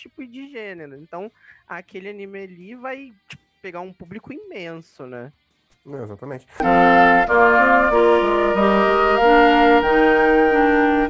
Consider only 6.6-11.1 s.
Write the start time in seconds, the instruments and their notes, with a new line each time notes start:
6.60 bassoon F3, clarinet C4, oboe A4, flute F5
7.26 clarinet A#3, bassoon A#3, oboe F4, flute D5
7.57 bassoon C4
7.90 bassoon A#3, clarinet F4, oboe A#4
8.21 bassoon G#3
8.54 bassoon G3, clarinet G4, flute D#5
8.86 bassoon G#3
9.16 bassoon A#3, flute F5
9.23 clarinet D4
9.81 bassoon D#3, clarinet D#4, flute G5
10.50 clarinet D4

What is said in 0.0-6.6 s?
tipos de gênero. Então, aquele anime ali vai tipo, pegar um público imenso, né? Não, exatamente.